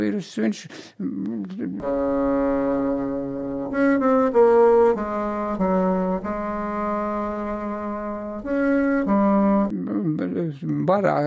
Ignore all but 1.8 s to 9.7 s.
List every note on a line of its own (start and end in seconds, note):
1.80 3.69 C#3
3.70 3.99 C#4
3.99 4.31 C4
4.32 4.94 A#3
4.94 5.58 G#3
5.58 6.21 F#3
6.23 8.43 G#3
8.43 9.05 C#4
9.05 9.68 G3